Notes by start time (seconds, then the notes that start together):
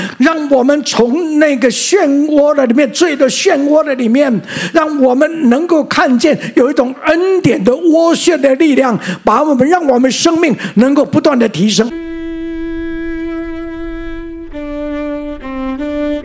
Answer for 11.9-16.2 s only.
11.90 E4
14.52 D4
15.41 C4
15.78 D4